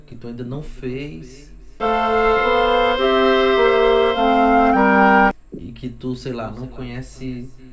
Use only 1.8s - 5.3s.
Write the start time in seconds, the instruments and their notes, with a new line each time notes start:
1.80 bassoon A3, clarinet A4, oboe C5, flute F5
2.42 bassoon B3
2.97 bassoon C4, clarinet G4, flute E5
3.56 bassoon A#3
4.15 bassoon A3, clarinet C4, flute F5
4.72 bassoon G3, oboe A#4, flute G5